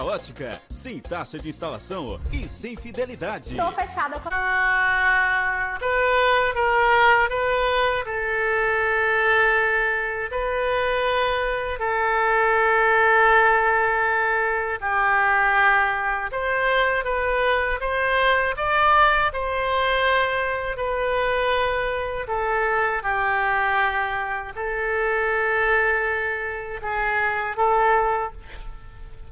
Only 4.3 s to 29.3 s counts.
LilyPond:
\new Staff \with { instrumentName = "oboe" } { \time 4/4 \tempo 4 = 80 fis'2 b'4 ais'4 | b'4 a'2. | b'2 a'2~ | a'2 g'2 |
c''4 b'4 c''4 d''4 | c''2 b'2 | a'4 g'2 a'4~ | a'2 gis'4 a'4 | }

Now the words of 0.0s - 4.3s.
ótica, sem taxa de instalação e sem fidelidade. Tô fechada com